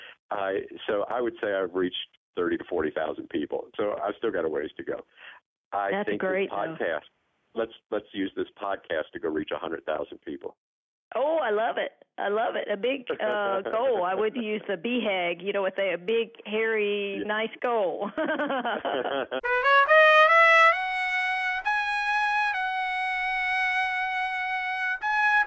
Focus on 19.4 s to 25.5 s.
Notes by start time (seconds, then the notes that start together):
19.43 B4
19.63 C#5
19.87 D#5
20.28 E5
20.72 F#5
21.64 G#5
22.53 F#5
25.00 G#5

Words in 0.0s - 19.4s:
I so I would say I've reached thirty to forty thousand people. So I've still got a ways to go. I That's think great, this podcast. Let's let's use this podcast to go reach a hundred thousand people. Oh, I love it. I love it. A big uh, goal. I would use the BHAG, you know, with a big, hairy, nice goal.